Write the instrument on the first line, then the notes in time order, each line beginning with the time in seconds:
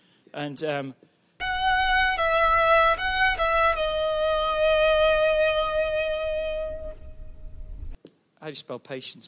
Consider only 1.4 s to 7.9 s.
violin
1.40 F#5
2.18 E5
2.98 F#5
3.37 E5
3.75 D#5